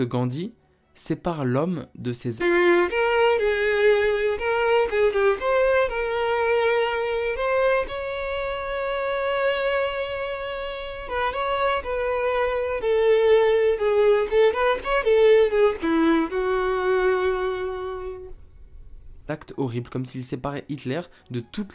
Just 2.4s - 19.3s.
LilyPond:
\new Staff \with { instrumentName = "violin" } { \time 4/4 \tempo 4 = 121 f'4 ais'4 gis'2 | ais'4 gis'8 g'8 c''4 ais'4~ | ais'2 c''4 cis''4~ | cis''1~ |
cis''4. b'8 cis''4 b'4~ | b'4 a'2 gis'4 | a'8 b'8 cis''8 a'4 gis'8 e'4 | fis'1 | }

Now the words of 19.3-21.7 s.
actes horribles, comme s'il séparait Hitler de toutes